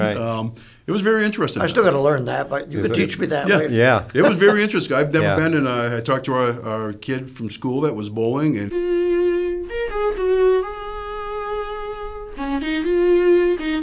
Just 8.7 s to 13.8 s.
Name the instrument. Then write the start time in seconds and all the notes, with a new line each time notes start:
viola
8.71 F4
9.69 A#4
9.90 G#4
10.17 F#4
10.62 G#4
12.37 C#4
12.61 D#4
12.84 F4
13.59 D#4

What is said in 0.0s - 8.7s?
Right. Um, it was very interesting. I still got to learn that, but you Is could it- teach me that Yeah. later. Yeah. It was very interesting. I've never Yeah. been, and I, I talked to our, our kid from school that was bowling, and